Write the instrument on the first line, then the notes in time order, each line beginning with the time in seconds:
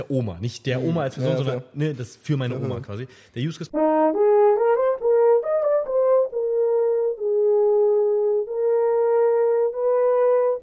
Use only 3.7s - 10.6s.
horn
3.73 D#4
4.14 G#4
4.56 A#4
4.75 C5
5.00 A#4
5.43 D#5
5.63 D5
5.86 C5
6.32 A#4
7.17 G#4
8.46 A#4
9.73 B4